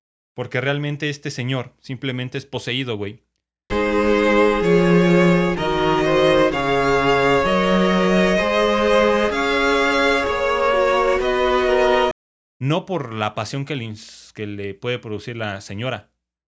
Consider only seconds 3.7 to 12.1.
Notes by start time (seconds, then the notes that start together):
3.70 G#3 D#4 G#4 C5
4.61 F3 F4 C#5
5.56 D#3 F#4 A#4 D#5
6.05 C5
6.51 C#3 G#4 C#5 F5
7.43 F#3 A#4 D#5
8.37 G#3 G#4 C5
9.30 C#4 C#5 F5
10.26 A#3 C#5
10.73 F#4
11.19 B3 B4 D#5
11.66 A#4